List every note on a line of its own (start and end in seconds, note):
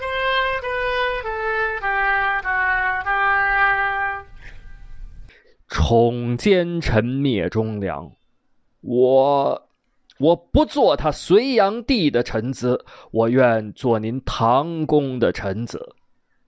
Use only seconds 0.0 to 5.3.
0.00 0.61 C5
0.62 1.23 B4
1.24 1.81 A4
1.81 2.42 G4
2.43 3.04 F#4
3.04 4.27 G4